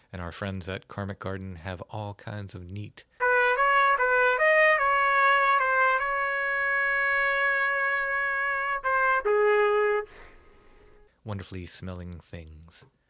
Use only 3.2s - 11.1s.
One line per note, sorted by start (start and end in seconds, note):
3.20 3.56 B4
3.56 3.97 C#5
3.98 4.38 B4
4.38 4.78 D#5
4.78 5.59 C#5
5.59 5.99 C5
5.99 8.82 C#5
8.83 9.24 C5
9.25 10.06 G#4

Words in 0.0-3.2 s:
and our friends at Karmic Garden have all kinds of neat,